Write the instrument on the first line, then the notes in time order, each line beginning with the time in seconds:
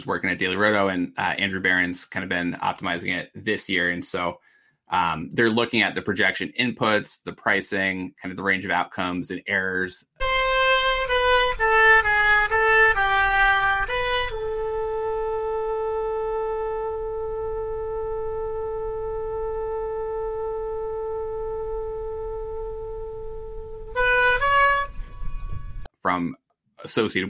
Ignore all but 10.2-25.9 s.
oboe
10.20 C5
11.08 B4
11.59 A4
12.03 G#4
12.50 A4
12.95 G4
13.88 B4
14.31 A4
23.95 B4
24.40 C#5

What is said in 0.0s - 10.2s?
working at Daily Roto, and uh, Andrew Barron's kind of been optimizing it this year. And so um, they're looking at the projection inputs, the pricing, kind of the range of outcomes and errors